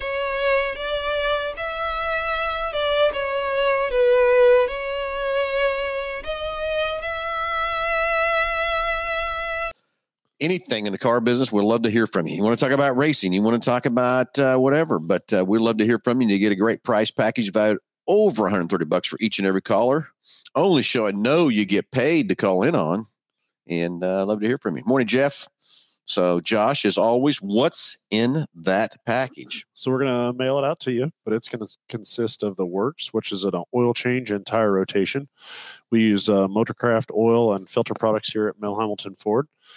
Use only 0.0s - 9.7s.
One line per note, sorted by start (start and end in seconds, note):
0.00 0.75 C#5
0.75 1.53 D5
1.56 2.72 E5
2.72 3.11 D5
3.13 3.90 C#5
3.90 4.67 B4
4.67 6.23 C#5
6.23 7.01 D#5
7.01 9.72 E5